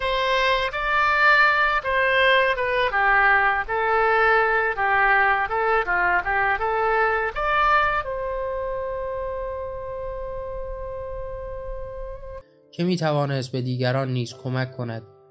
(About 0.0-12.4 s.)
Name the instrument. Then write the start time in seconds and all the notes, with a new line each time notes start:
oboe
0.00 C5
0.72 D5
1.83 C5
2.56 B4
2.91 G4
3.68 A4
4.76 G4
5.48 A4
5.85 F4
6.24 G4
6.58 A4
7.34 D5
8.04 C5